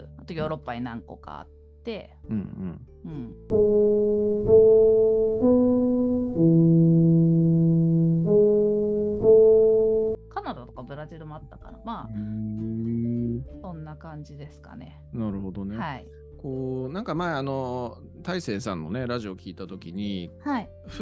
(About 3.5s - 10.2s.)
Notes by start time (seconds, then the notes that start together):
3.50 G#3
4.46 A3
5.40 B3
6.35 E3
8.25 G#3
9.22 A3